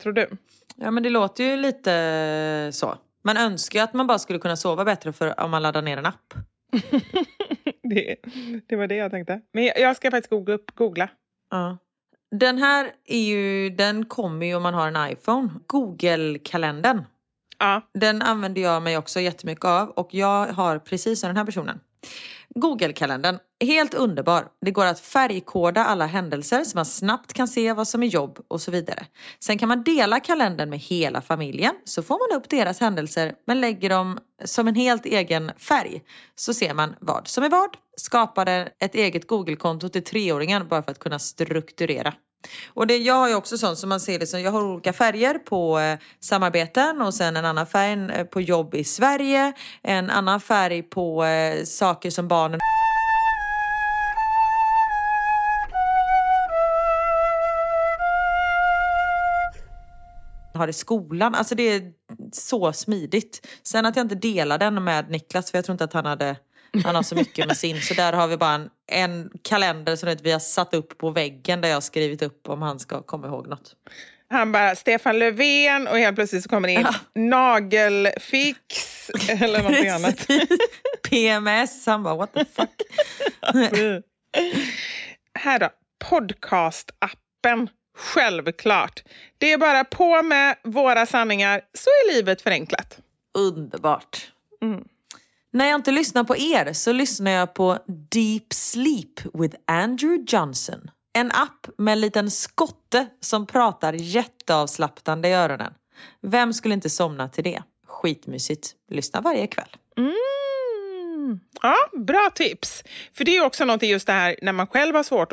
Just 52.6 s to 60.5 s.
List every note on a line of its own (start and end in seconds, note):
52.60 53.36 A5
53.36 54.13 G#5
54.15 54.88 A5
54.88 55.65 G#5
55.72 56.48 F#5
56.48 57.97 E5
57.97 59.51 F5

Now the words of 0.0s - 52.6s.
tror du? Ja men det låter ju lite så. Man önskar ju att man bara skulle kunna sova bättre för om man laddar ner en app. Det, det var det jag tänkte. Men jag, jag ska faktiskt googla. Upp, googla. Ja. Den här är ju, den kommer ju om man har en iPhone. Google-kalendern. Ja. Den använder jag mig också jättemycket av och jag har precis som den här personen Google-kalendern, helt underbar. Det går att färgkoda alla händelser så man snabbt kan se vad som är jobb och så vidare. Sen kan man dela kalendern med hela familjen så får man upp deras händelser men lägger dem som en helt egen färg. Så ser man vad som är vad. Skapade ett eget Google-konto till treåringen bara för att kunna strukturera. Och det, jag har ju också sånt som man ser liksom, jag har olika färger på eh, samarbeten och sen en annan färg eh, på jobb i Sverige, en annan färg på eh, saker som barnen